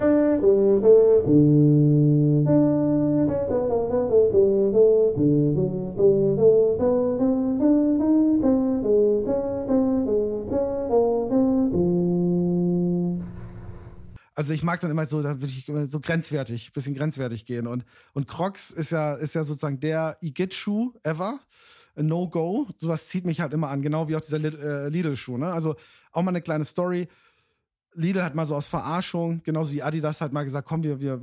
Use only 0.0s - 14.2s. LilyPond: \new Staff \with { instrumentName = "tuba" } { \time 4/4 \tempo 4 = 146 d'4 g4 a4 d4~ | d2 d'2 | cis'8 b8 ais8 b8 a8 g4 a8~ | a8 d4 fis4 g4 a8~ |
a8 b4 c'4 d'4 dis'8~ | dis'8 c'4 gis4 cis'4 c'8~ | c'8 gis4 cis'4 ais4 c'8~ | c'8 f2.~ f8 | }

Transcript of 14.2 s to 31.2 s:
Also ich mag dann immer so, da würde ich immer so grenzwertig, bisschen grenzwertig gehen. Und, und Crocs ist ja, ist ja sozusagen der I-Get-Schuh ever. No-Go. Sowas zieht mich halt immer an, genau wie auch dieser äh, Lidl-Schuh. Ne? Also auch mal eine kleine Story. Lidl hat mal so aus Verarschung, genauso wie Adidas hat mal gesagt, komm, wir, wir,